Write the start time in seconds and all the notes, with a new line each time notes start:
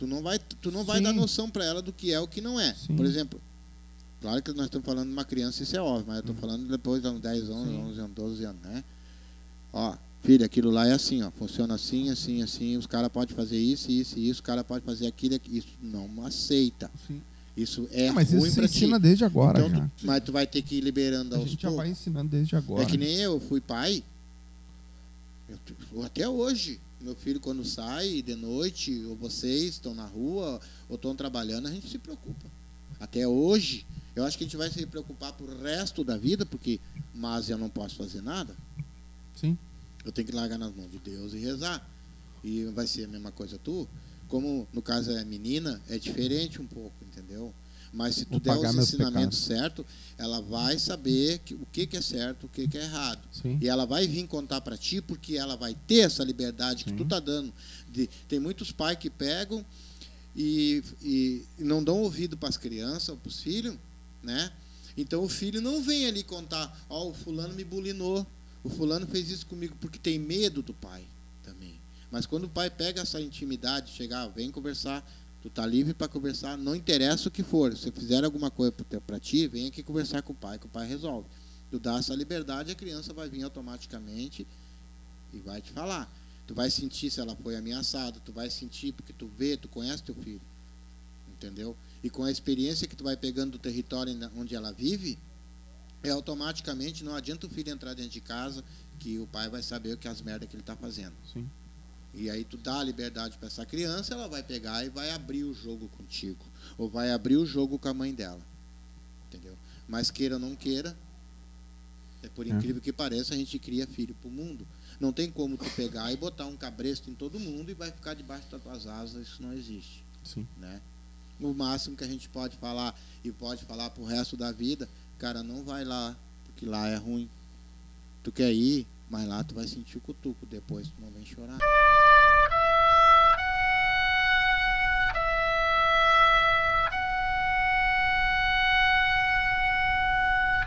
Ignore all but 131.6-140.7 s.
131.60 D5
132.50 E5
133.36 F#5
135.13 E5
136.91 F#5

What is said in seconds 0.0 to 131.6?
tu não vai, tu não vai Sim. dar noção pra ela do que é o que não é. Sim. Por exemplo, claro que nós estamos falando de uma criança, isso é óbvio, mas eu estou falando depois de uns 10 anos, Sim. 11 anos, 12 anos, né? Ó, filho, aquilo lá é assim, ó, funciona assim, assim, assim, os caras podem fazer isso, isso e isso, os caras podem fazer aquilo, aquilo, isso não aceita. Sim. Isso é É, mas isso ruim se pra ti. ensina desde agora Então, já. tu- mas tu vai ter que ir liberando A aos gente já poucos. vai ensinando desde agora. É que nem eu, fui pai. Eu até hoje, meu filho quando sai de noite, ou vocês estão na rua, ou estão trabalhando, a gente se preocupa. Até hoje, eu acho que a gente vai se preocupar pro resto da vida, porque mas eu não posso fazer nada. Sim. Eu tenho que largar nas mãos de Deus e rezar. E vai ser a mesma coisa tu. Como no caso é menina, é diferente um pouco, entendeu? Mas se tu Vou der os ensinamentos certos, ela vai saber que, o que, que é certo, o que, que é errado. Sim. E ela vai vir contar pra ti porque ela vai ter essa liberdade que Sim. tu tá dando. De- tem muitos pais que pegam e, e não dão ouvido para as crianças ou para os filhos, né? Então o filho não vem ali contar, ó, o fulano me bulinou, o fulano fez isso comigo porque tem medo do pai também. Mas quando o pai pega essa intimidade, chegar, vem conversar, tu tá livre para conversar, não interessa o que for. Se fizer alguma coisa para ti, vem aqui conversar com o pai, que o pai resolve. Tu dá essa liberdade, a criança vai vir automaticamente e vai te falar. Tu vai sentir se ela foi ameaçada, tu vai sentir porque tu vê, tu conhece teu filho. Entendeu? E com a experiência que tu vai pegando do território onde ela vive, é automaticamente não adianta o filho entrar dentro de casa que o pai vai saber o que as merdas que ele está fazendo. Sim. E aí tu dá a liberdade para essa criança, ela vai pegar e vai abrir o jogo contigo, ou vai abrir o jogo com a mãe dela. Entendeu? Mas queira ou não queira, é por É. incrível que pareça, a gente cria filho pro mundo. Não tem como tu pegar e botar um cabresto em todo mundo e vai ficar debaixo das tuas asas, isso não existe Sim. né? O máximo que a gente pode falar e pode falar pro resto da vida, cara, não vai lá, porque lá é ruim. Tu quer ir, mas lá tu vai sentir o cutuco, depois tu não vem chorar.